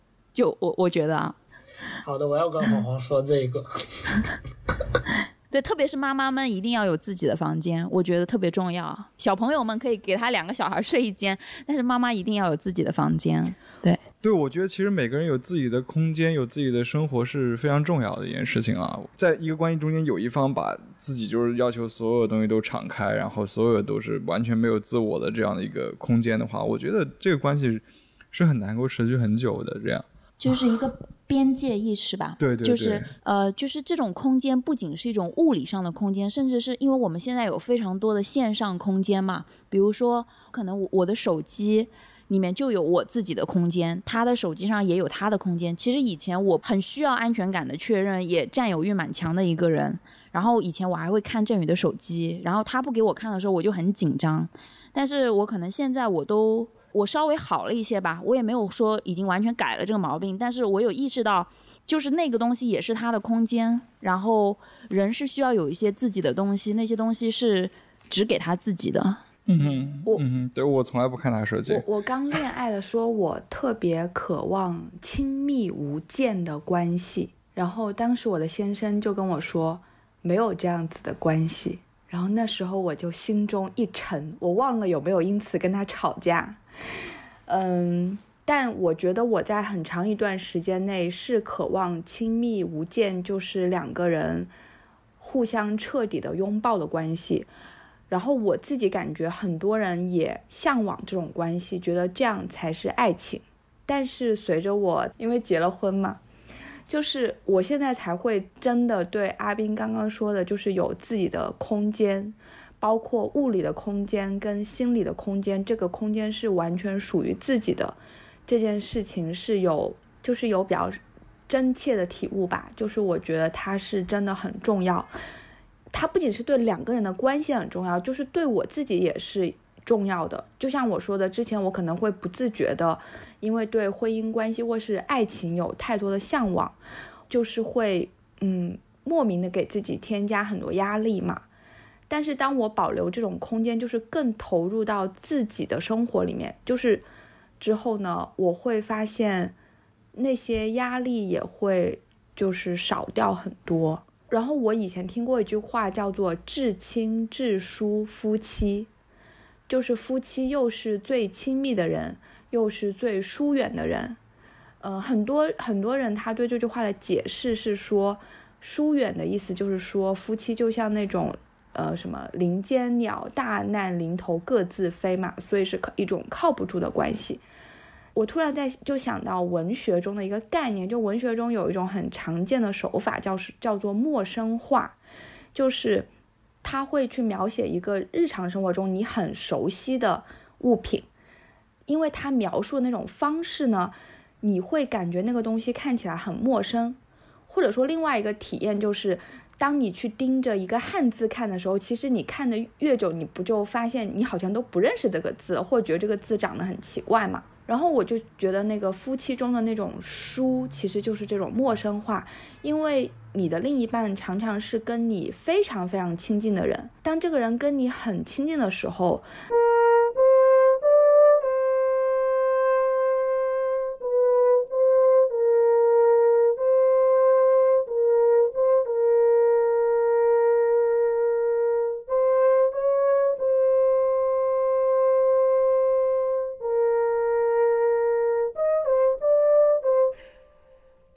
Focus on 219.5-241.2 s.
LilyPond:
\new Staff \with { instrumentName = "horn" } { \time 4/4 \tempo 4 = 93 ais'4 c''4 d''4 c''4~ | c''2. b'4 | c''4 ais'2 c''4~ | c''4 ais'4 c''8 ais'4.~ |
ais'2.~ ais'8 c''8~ | c''8 cis''4 c''2~ c''8~ | c''2~ c''8 ais'4.~ | ais'4. dis''8 c''8 d''4 c''8 | }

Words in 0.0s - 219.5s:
就我我觉得啊。好的，我要跟黄黄说这个。对，特别是妈妈们一定要有自己的房间，我觉得特别重要。小朋友们可以给他两个小孩睡一间，但是妈妈一定要有自己的房间。对，对，我觉得其实每个人有自己的空间，有自己的生活是非常重要的一件事情啊。在一个关系中间，有一方把自己就是要求所有的东西都敞开，然后所有都是完全没有自我的这样的一个空间的话，我觉得这个关系是很难够持续很久的。这样。就是一个边界意识吧，对对，就是呃，就是这种空间不仅是一种物理上的空间，甚至是因为我们现在有非常多的线上空间嘛，比如说可能我的手机里面就有我自己的空间，他的手机上也有他的空间。其实以前我很需要安全感的确认，也占有欲蛮强的一个人，然后以前我还会看振宇的手机，然后他不给我看的时候我就很紧张，但是我可能现在我都。我稍微好了一些吧，我也没有说已经完全改了这个毛病，但是我有意识到，就是那个东西也是他的空间，然后人是需要有一些自己的东西，那些东西是只给他自己的。嗯哼，我嗯哼，对我从来不看他手机。我我刚恋爱的时候，我特别渴望亲密无间的关系，然后当时我的先生就跟我说，没有这样子的关系。然后那时候我就心中一沉，我忘了有没有因此跟他吵架。嗯，但我觉得我在很长一段时间内是渴望亲密无间，就是两个人互相彻底的拥抱的关系。然后我自己感觉很多人也向往这种关系，觉得这样才是爱情。但是随着我因为结了婚嘛。就是我现在才会真的对阿斌刚刚说的，就是有自己的空间，包括物理的空间跟心理的空间，这个空间是完全属于自己的，这件事情是有，就是有比较。真切的体悟吧，就是我觉得它是真的很重要。它不仅是对两个人的关系很重要，就是对我自己也是重要的。就像我说的，之前我可能会不自觉的，因为对婚姻关系或是爱情有太多的向往，就是会嗯莫名的给自己添加很多压力嘛。但是当我保留这种空间，就是更投入到自己的生活里面，就是之后呢，我会发现那些压力也会就是少掉很多。然后我以前听过一句话，叫做“至亲至疏夫妻”，就是夫妻又是最亲密的人，又是最疏远的人。呃，很多很多人他对这句话的解释是说，疏远的意思就是说夫妻就像那种呃什么林间鸟，大难临头各自飞嘛，所以是一种靠不住的关系。我突然在就想到文学中的一个概念，就文学中有一种很常见的手法，叫是叫做陌生化，就是他会去描写一个日常生活中你很熟悉的物品，因为他描述的那种方式呢，你会感觉那个东西看起来很陌生，或者说另外一个体验就是，当你去盯着一个汉字看的时候，其实你看的越久，你不就发现你好像都不认识这个字，或觉得这个字长得很奇怪嘛？然后我就觉得那个夫妻中的那种疏，其实就是这种陌生化，因为你的另一半常常是跟你非常非常亲近的人，当这个人跟你很亲近的时候，